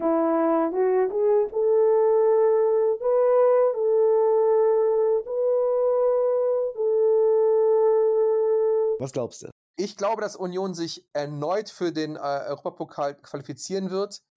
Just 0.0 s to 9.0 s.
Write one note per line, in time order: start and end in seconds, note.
0.00 0.71 E4
0.71 1.09 F#4
1.10 1.47 G#4
1.52 3.00 A4
3.00 3.73 B4
3.73 5.23 A4
5.25 6.75 B4
6.75 9.00 A4